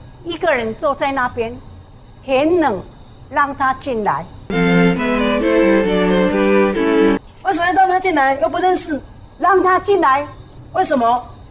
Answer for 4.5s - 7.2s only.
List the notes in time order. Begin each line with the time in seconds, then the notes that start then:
4.50 F3 C4 A4 F5
4.96 G#3 B3 B4 E5
5.19 D5
5.40 A3 E4 A4 C5
5.62 G3
5.83 F#3 D4 D5
6.08 C5
6.30 G3 G4 B4
6.73 A3 C#4 E4 A4
6.99 G3